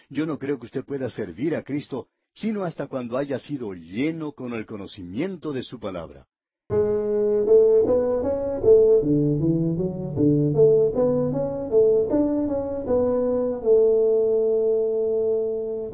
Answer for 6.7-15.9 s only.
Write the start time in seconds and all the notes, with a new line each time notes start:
6.70 G#3
7.46 A3
7.86 B3
8.22 C#4
8.63 A3
9.01 D3
9.39 E3
9.77 F#3
10.16 D3
10.54 A3
10.95 B3
11.32 C#4
11.70 A3
12.10 D4
12.47 C#4
12.86 B3
13.62 A3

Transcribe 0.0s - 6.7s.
Yo no creo que usted pueda servir a Cristo, sino hasta cuando haya sido lleno con el conocimiento de su palabra.